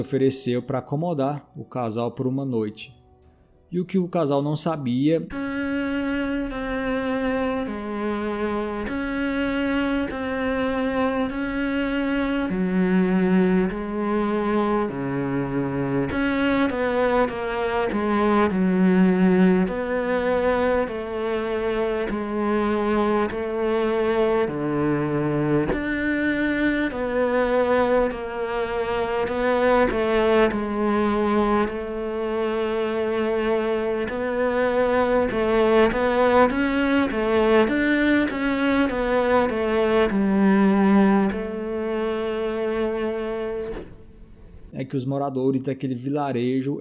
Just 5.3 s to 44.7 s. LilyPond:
\new Staff \with { instrumentName = "cello" } { \time 4/4 \tempo 4 = 50 cis'4 c'4 gis4 cis'4 | c'4 cis'4 fis4 gis4 | cis4 cis'8 b8 ais8 gis8 fis4 | b4 a4 gis4 a4 |
d4 d'4 b4 ais4 | b8 a8 gis4 a2 | b4 a8 b8 cis'8 a8 d'8 cis'8 | b8 a8 g4 a2 | }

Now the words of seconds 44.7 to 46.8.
é que os moradores daquele vilarejo